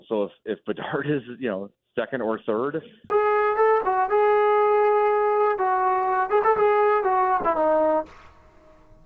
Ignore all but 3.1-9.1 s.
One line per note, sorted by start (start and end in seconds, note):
3.10 3.56 G#4
3.56 3.81 A4
3.84 4.09 F#4
4.09 5.58 G#4
5.58 6.30 F#4
6.30 6.42 G#4
6.44 6.56 A4
6.56 7.03 G#4
7.03 7.41 F#4
7.43 7.55 E4
7.55 8.05 D#4